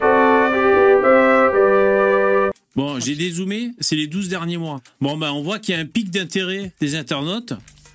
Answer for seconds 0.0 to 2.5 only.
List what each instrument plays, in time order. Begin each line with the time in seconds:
0.00 tuba C4, trombone F#4, horn A4, trumpet D5
0.51 horn G4, trombone G4
0.75 tuba B3
1.01 tuba C4, horn C5, trumpet E5
1.51 tuba G3, horn B4, trumpet D5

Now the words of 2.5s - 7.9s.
Bon, j'ai dézoomé, c'est les 12 derniers mois. Bon, ben, on voit qu'il y a un pic d'intérêt des internautes.